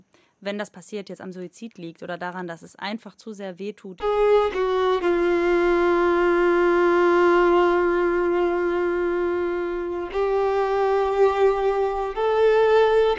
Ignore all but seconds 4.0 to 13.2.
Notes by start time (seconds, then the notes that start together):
4.00 G#4
4.54 F#4
5.01 F4
10.12 G4
12.14 A4